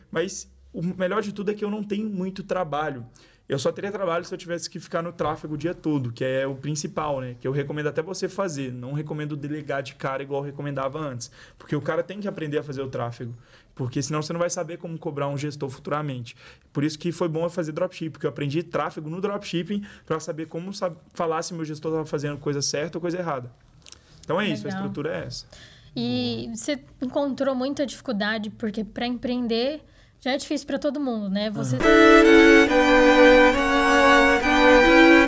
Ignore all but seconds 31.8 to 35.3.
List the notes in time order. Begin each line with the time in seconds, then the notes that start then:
31.80 D4 E4 A4 E5
32.24 C#4 F#5
32.67 B3 D4 B4 G5
33.52 A#3 C#4 C#5 F#5
34.40 B3 D4 B4 G5
34.82 C#4 E4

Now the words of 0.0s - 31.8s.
Mas o melhor de tudo é que eu não tenho muito trabalho. eu só teria trabalho se eu tivesse que ficar no tráfego o dia todo, que é o principal, né? Que eu recomendo até você fazer. Não recomendo delegar de cara igual eu recomendava antes. Porque o cara tem que aprender a fazer o tráfego. Porque senão você não vai saber como cobrar um gestor futuramente. Por isso que foi bom eu fazer dropshipping, porque eu aprendi tráfego no dropshipping para saber como falar se meu gestor estava fazendo coisa certa ou coisa errada. Então é Legal. isso, a estrutura é essa. E você encontrou muita dificuldade, porque para empreender já é difícil para todo mundo, né? Você uhum.